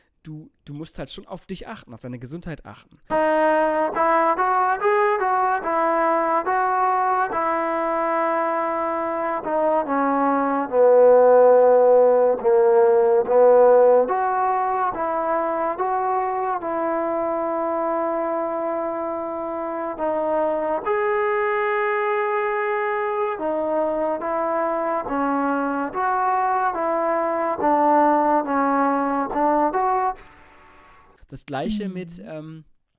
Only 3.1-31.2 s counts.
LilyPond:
\new Staff \with { instrumentName = "trombone" } { \time 4/4 \tempo 4 = 71 dis'4 e'8 fis'8 gis'8 fis'8 e'4 | fis'4 e'2~ e'8 dis'8 | cis'4 b2 ais4 | b4 fis'4 e'4 fis'4 |
e'1 | dis'4 gis'2. | dis'4 e'4 cis'4 fis'4 | e'4 d'4 cis'4 d'8 fis'8 | }